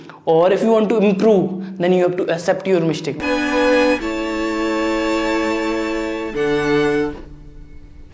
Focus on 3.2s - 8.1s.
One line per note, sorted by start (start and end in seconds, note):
3.20 3.98 B3
3.20 3.99 D4
3.20 3.98 B4
3.20 3.99 G#5
3.99 6.33 A3
3.99 6.33 E4
3.99 6.32 C#5
3.99 6.34 A5
6.32 7.13 D3
6.32 7.11 D4
6.32 7.10 A4
6.32 7.13 F#5